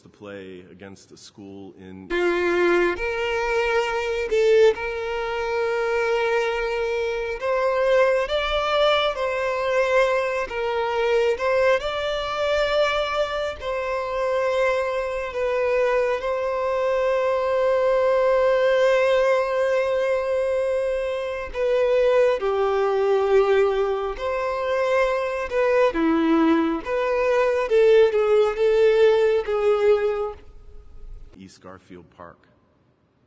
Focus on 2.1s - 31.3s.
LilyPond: \new Staff \with { instrumentName = "violin" } { \time 4/4 \tempo 4 = 68 f'4 ais'4. a'8 ais'4~ | ais'2 c''4 d''4 | c''4. ais'4 c''8 d''4~ | d''4 c''2 b'4 |
c''1~ | c''2 b'4 g'4~ | g'4 c''4. b'8 e'4 | b'4 a'8 gis'8 a'4 gis'4 | }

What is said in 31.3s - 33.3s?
East Garfield Park.